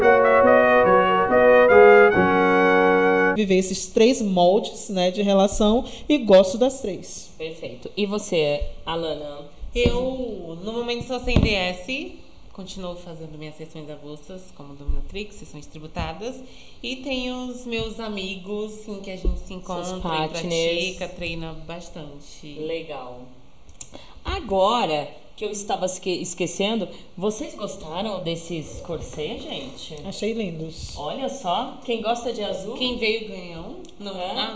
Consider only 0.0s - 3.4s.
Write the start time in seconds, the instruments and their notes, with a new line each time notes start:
0.00 tuba A#3, trombone F#4, horn C#5, trumpet F#5
0.23 trumpet E5
0.41 tuba B3, trumpet D#5
0.65 horn B4
0.84 tuba F#3, trumpet C#5
1.08 horn A#4
1.27 tuba B3, horn B4, trumpet D#5
1.68 tuba G#3, trombone G#4, trumpet F5
2.10 tuba F#3, trombone C#4, horn A#4, trumpet F#5